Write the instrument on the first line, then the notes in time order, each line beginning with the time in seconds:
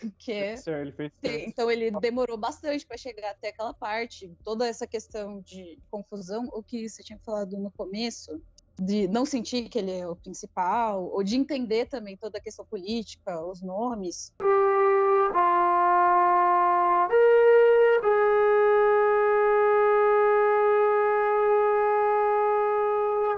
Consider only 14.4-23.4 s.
trombone
14.40 G4
15.33 F4
17.09 A#4
18.02 G#4